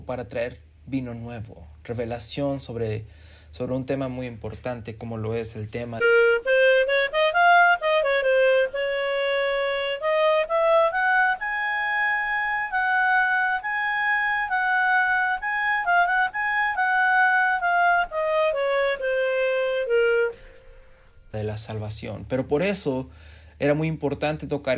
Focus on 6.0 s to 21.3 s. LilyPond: \new Staff \with { instrumentName = "clarinet" } { \time 4/4 \tempo 4 = 134 ais'4 c''4 cis''8 dis''8 f''4 | dis''8 cis''8 c''4 cis''2~ | cis''4 dis''4 e''4 fis''4 | gis''2. fis''4~ |
fis''4 gis''2 fis''4~ | fis''4 gis''4 f''8 fis''8 gis''4 | fis''2 f''4 dis''4 | cis''4 c''2 ais'4 | }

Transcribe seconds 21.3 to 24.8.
de la salvación. Pero por eso era muy importante tocar